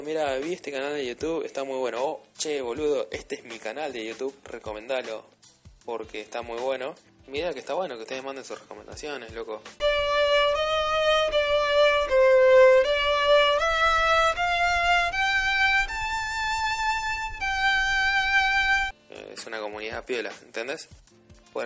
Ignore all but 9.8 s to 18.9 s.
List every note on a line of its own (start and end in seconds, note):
9.80 10.55 D5
10.55 11.31 D#5
11.31 12.07 D5
12.09 12.84 C5
12.84 13.59 D5
13.59 14.35 E5
14.36 15.11 F5
15.11 15.87 G5
15.88 17.40 A5
17.40 18.91 G5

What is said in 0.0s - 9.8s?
mira, vi este canal de YouTube, está muy bueno. O, che boludo, este es mi canal de YouTube, recomendalo porque está muy bueno. Mira que está bueno que ustedes manden sus recomendaciones, loco.